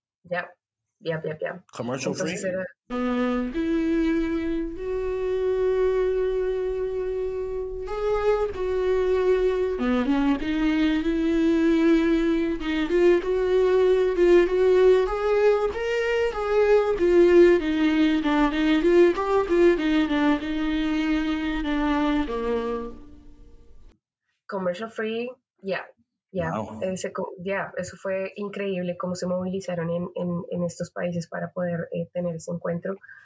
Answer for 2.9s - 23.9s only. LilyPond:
\new Staff \with { instrumentName = "viola" } { \time 4/4 \tempo 4 = 96 b4 e'2 fis'4~ | fis'1 | gis'4 fis'2 b8 cis'8 | dis'4 e'2~ e'8 dis'8 |
f'8 fis'4. f'8 fis'4 gis'8~ | gis'8 ais'4 gis'4 f'4 dis'8~ | dis'8 d'8 dis'8 f'8 g'8 f'8 dis'8 d'8 | dis'2 d'4 ais4 | }